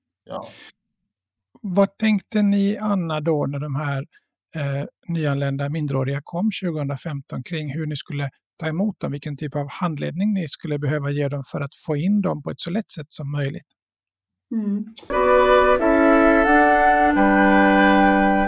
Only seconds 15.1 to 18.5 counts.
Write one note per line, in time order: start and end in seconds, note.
15.10 15.79 B3
15.10 15.78 F#4
15.10 15.79 B4
15.10 15.77 D5
15.78 16.45 C#4
15.78 16.45 E4
15.78 17.14 A4
15.78 16.44 E5
16.44 17.13 D4
16.44 18.47 D4
16.44 17.11 F#5
17.15 18.47 G3
17.15 18.47 B4
17.15 18.47 G5